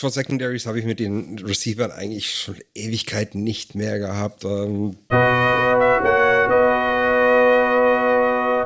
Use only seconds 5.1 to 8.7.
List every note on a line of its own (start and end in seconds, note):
5.10 5.55 B2
5.10 8.66 F#4
5.10 6.01 B4
5.10 5.78 D#5
5.55 6.01 B3
5.79 6.02 E5
6.01 6.47 A#3
6.01 6.47 C#5
6.01 6.49 F#5
6.47 8.66 B3
6.47 8.66 B4
6.47 8.66 D#5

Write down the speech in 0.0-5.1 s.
vor Secondaries habe ich mit den Receivern eigentlich schon Ewigkeiten nicht mehr gehabt. Ähm,